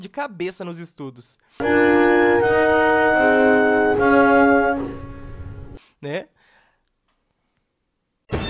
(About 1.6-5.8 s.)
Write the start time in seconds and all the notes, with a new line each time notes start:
1.60 D4 F4 A#4 G#5
2.40 D#4 F#5
3.14 C4 G#4
3.97 C#4 F5